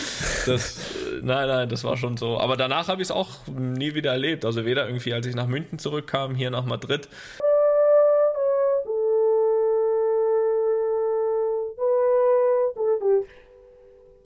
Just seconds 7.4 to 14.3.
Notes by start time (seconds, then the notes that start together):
7.40 D5
8.34 C#5
8.85 A4
11.77 B4
12.76 A4
13.00 G4